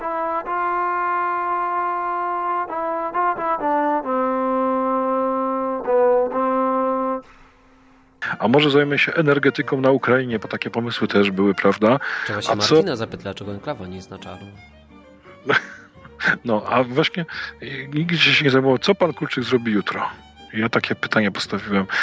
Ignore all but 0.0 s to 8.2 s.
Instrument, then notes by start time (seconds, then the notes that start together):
trombone
0.00 E4
0.45 F4
2.68 E4
3.13 F4
3.36 E4
3.59 D4
4.03 C4
5.85 B3
6.32 C4